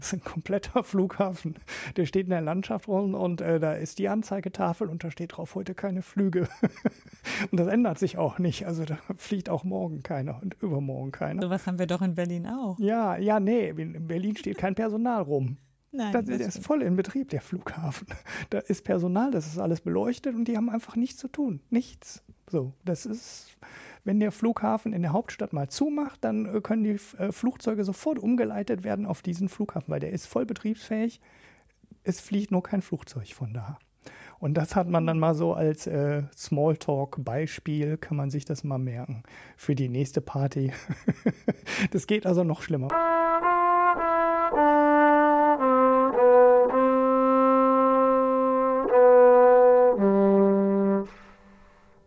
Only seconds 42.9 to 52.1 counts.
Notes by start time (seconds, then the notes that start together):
42.90 E4
43.42 F4
43.97 E4
44.55 D4
45.58 C4
46.14 B3
46.70 C4
48.89 B3
49.96 G3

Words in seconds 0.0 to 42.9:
ist ein kompletter Flughafen. Der steht in der Landschaft rum und äh, da ist die Anzeigetafel und da steht drauf, heute keine Flüge. und das ändert sich auch nicht. Also da fliegt auch morgen keiner und übermorgen keiner. So was haben wir doch in Berlin auch. Ja, ja, nee, in Berlin steht kein Personal rum. Nein, das, der ist voll in Betrieb, der Flughafen. Da ist Personal, das ist alles beleuchtet und die haben einfach nichts zu tun. Nichts. So, das ist, wenn der Flughafen in der Hauptstadt mal zumacht, dann äh, können die äh, Flugzeuge sofort umgeleitet werden auf diesen Flughafen, weil der ist voll betriebsfähig. Es fliegt nur kein Flugzeug von da. Und das hat man dann mal so als äh, Smalltalk-Beispiel, kann man sich das mal merken für die nächste Party. das geht also noch schlimmer.